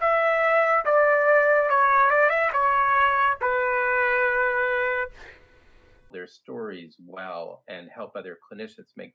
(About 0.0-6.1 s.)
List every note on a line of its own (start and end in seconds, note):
0.00 0.85 E5
0.85 1.69 D5
1.69 2.10 C#5
2.10 2.29 D5
2.29 2.50 E5
2.52 3.37 C#5
3.41 5.10 B4